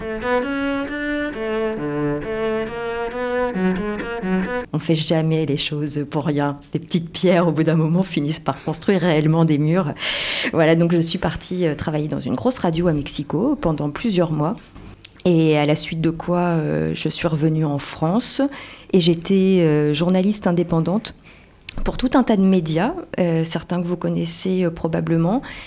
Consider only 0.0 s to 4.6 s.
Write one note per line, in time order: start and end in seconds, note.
0.00 0.22 A3
0.22 0.42 B3
0.42 0.87 C#4
0.88 1.33 D4
1.34 1.77 A3
1.77 2.21 D3
2.24 2.67 A3
2.67 3.11 A#3
3.11 3.53 B3
3.53 3.76 F#3
3.77 3.99 G#3
4.01 4.22 A#3
4.22 4.44 F#3
4.45 4.65 B3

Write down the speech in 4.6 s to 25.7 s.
On fait jamais les choses pour rien. Les petites pierres, au bout d'un moment, finissent par construire réellement des murs. Voilà, donc je suis partie euh, travailler dans une grosse radio à Mexico pendant plusieurs mois. Et à la suite de quoi, euh, je suis revenue en France et j'étais euh, journaliste indépendante pour tout un tas de médias, euh, certains que vous connaissez euh, probablement.